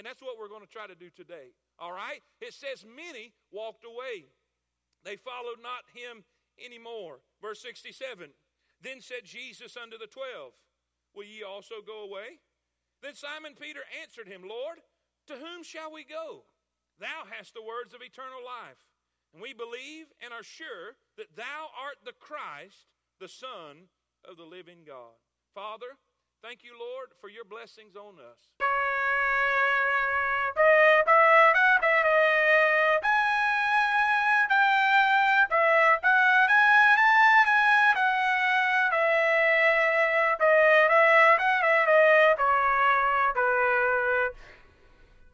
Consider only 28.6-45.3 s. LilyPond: \new Staff \with { instrumentName = "trumpet" } { \time 4/4 \tempo 4 = 122 cis''1 | dis''4 e''4 fis''8 e''8 dis''4~ | dis''4 gis''2. | g''2 e''4 fis''4 |
gis''4 a''4 gis''4 fis''4~ | fis''4 e''2. | dis''4 e''4 fis''8 e''8 dis''4 | cis''2 b'2 | }